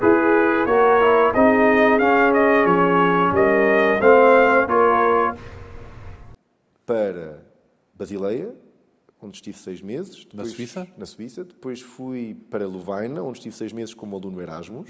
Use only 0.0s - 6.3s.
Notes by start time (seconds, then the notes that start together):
0.00 E4 G#4 B4
0.65 A#3 F#4 A#4 C#5
1.00 E4
1.33 C4 D#4 G#4 D#5
1.98 C#4 F5
2.33 D#5
2.65 F3 C#5
3.32 G3 A#4 D#5
4.00 A3 C4 C5 F5
4.66 A#3 F4 A#4 C#5